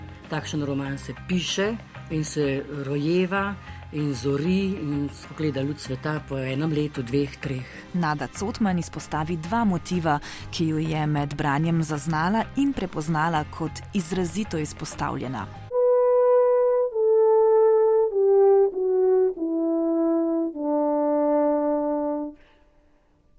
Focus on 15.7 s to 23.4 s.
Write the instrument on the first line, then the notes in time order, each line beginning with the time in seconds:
horn
15.70 B4
16.91 A4
18.10 G4
18.72 F#4
19.36 E4
20.53 D4